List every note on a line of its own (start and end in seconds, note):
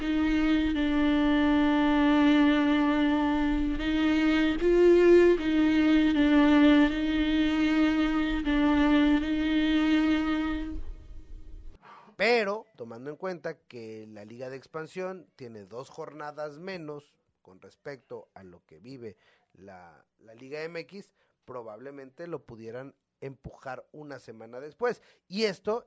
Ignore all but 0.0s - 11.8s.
0.00 0.74 D#4
0.74 3.79 D4
3.79 4.56 D#4
4.60 5.37 F4
5.38 6.14 D#4
6.14 6.90 D4
6.90 8.43 D#4
8.44 9.21 D4
9.21 10.75 D#4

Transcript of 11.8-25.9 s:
Pero, tomando en cuenta que la Liga de Expansión tiene dos jornadas menos con respecto a lo que vive la, la Liga MX, probablemente lo pudieran empujar una semana después. Y esto